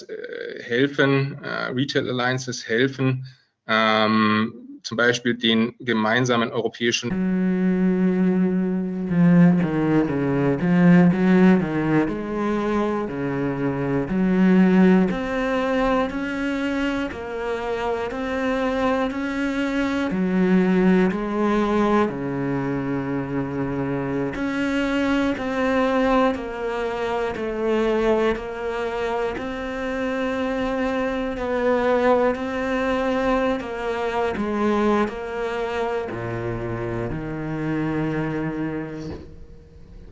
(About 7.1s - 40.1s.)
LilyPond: \new Staff \with { instrumentName = "cello" } { \time 4/4 \tempo 4 = 60 fis2 f8 dis8 cis8 f8 | fis8 dis8 gis4 cis4 fis4 | c'4 cis'4 ais4 c'4 | cis'4 fis4 gis4 cis4~ |
cis4~ cis16 cis'4 c'4 ais8.~ | ais16 a4 ais4 c'4.~ c'16~ | c'16 b4 c'4~ c'16 ais8. gis8. | ais4 ais,4 dis2 | }